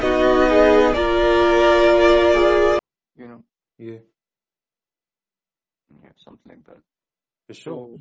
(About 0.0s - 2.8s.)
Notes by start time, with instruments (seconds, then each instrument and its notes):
0.00 cello B3, viola D#4, violin F#4 D#5
0.49 violin G#4
0.93 cello A#3, viola F4, violin A#4 D5
2.33 violin G#4